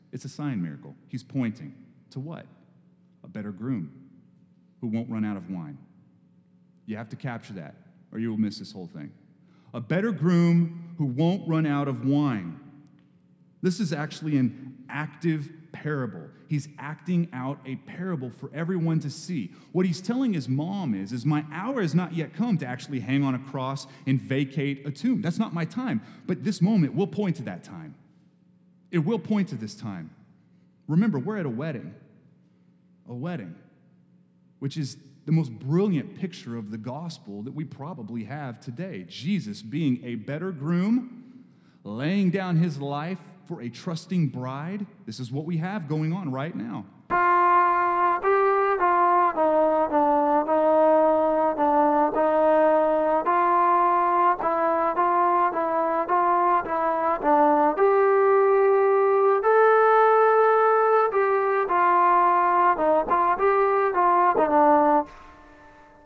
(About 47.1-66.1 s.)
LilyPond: \new Staff \with { instrumentName = "trombone" } { \time 4/4 \tempo 4 = 107 f'2 g'4 f'4 | dis'4 d'4 dis'2 | d'4 dis'2 f'4~ | f'4 e'4 f'4 e'4 |
f'4 e'4 d'4 g'4~ | g'2 a'2~ | a'4 g'4 f'2 | dis'8 f'8 g'4 f'8. dis'16 d'4 | }